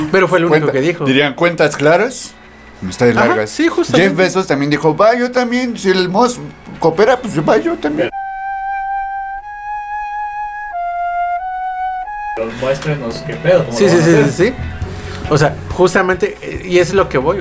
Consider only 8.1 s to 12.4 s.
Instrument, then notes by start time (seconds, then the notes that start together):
flute
8.10 G5
9.40 G#5
10.72 F5
11.38 F#5
12.04 G#5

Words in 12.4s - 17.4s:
Pero muéstrenos qué pedo. cómo Sí, sí, sí, sí, sí. O sea, justamente, eh, y es lo que voy.